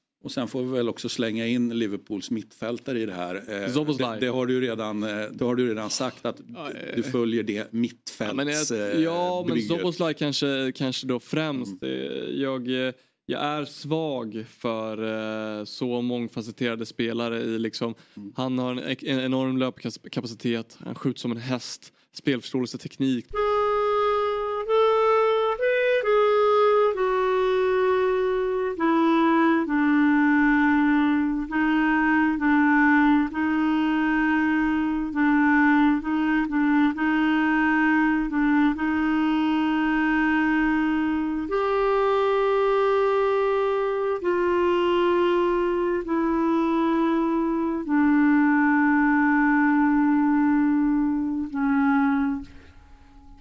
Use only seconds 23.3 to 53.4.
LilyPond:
\new Staff \with { instrumentName = "clarinet" } { \time 4/4 \tempo 4 = 66 gis'4. a'4 b'8 gis'4 | fis'2 e'4 d'4~ | d'4 dis'4 d'4 dis'4~ | dis'4 d'4 dis'8 d'8 dis'4~ |
dis'8 d'8 dis'2. | g'2. f'4~ | f'4 e'2 d'4~ | d'2. cis'4 | }